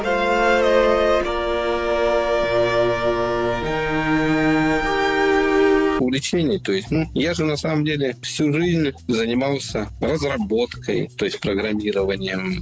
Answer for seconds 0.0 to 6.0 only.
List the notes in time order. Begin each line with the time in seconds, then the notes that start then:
0.00 A3 F4 C5 F5
0.61 D#5
1.23 A#3 A#4 D5
2.43 A#2
3.62 D#3 D#4 G5
4.81 D#4 G4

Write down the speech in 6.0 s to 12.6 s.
увлечений. То есть, ну, я же на самом деле всю жизнь занимался разработкой, то есть программированием.